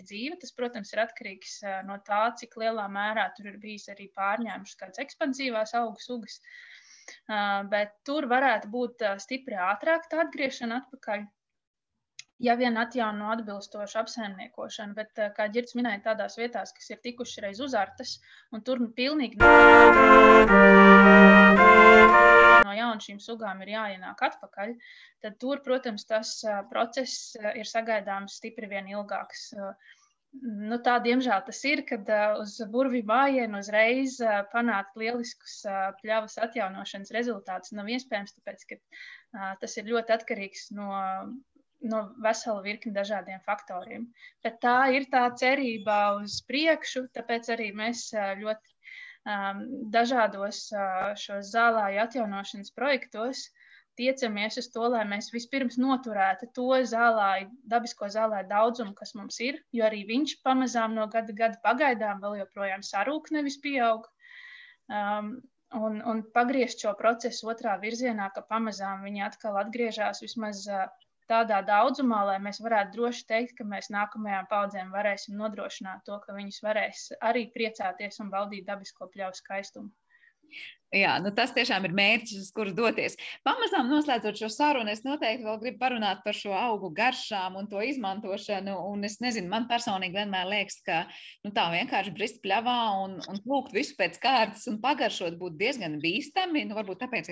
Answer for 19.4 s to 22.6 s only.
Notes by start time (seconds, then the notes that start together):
19.40 A#3 D4 F4 A#4
19.94 A3 C4 C5
20.47 G3 G4 A#4 D5
21.03 D#5
21.56 A3 F4 C5 F5
22.09 A#3 A#4 D5